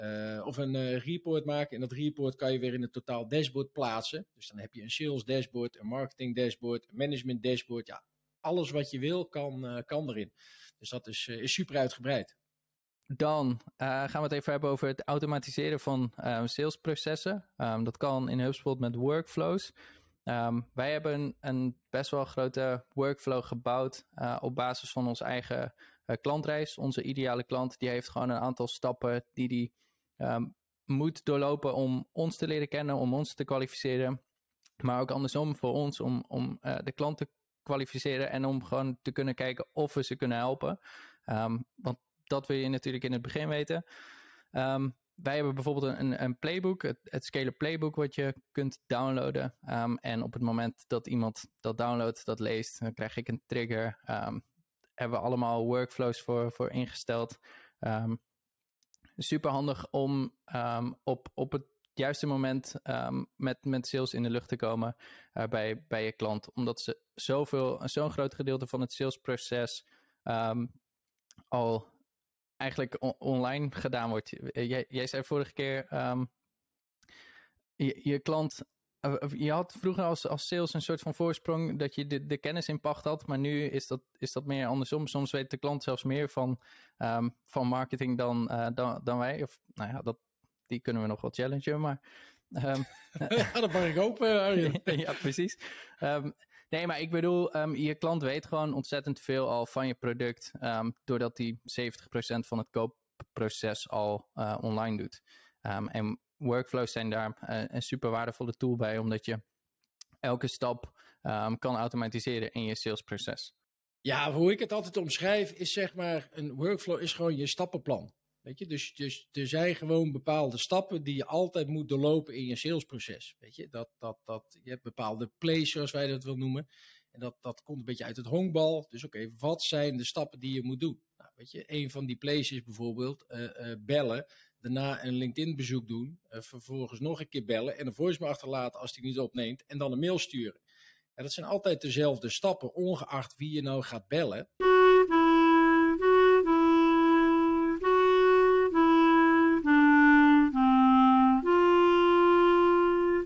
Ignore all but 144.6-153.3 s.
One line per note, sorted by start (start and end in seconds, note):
144.60 145.05 F#4
145.08 145.98 E4
145.98 146.42 F#4
146.42 147.79 E4
147.80 148.70 F#4
148.70 149.61 E4
149.62 150.51 D4
150.51 151.42 C4
151.43 153.24 F4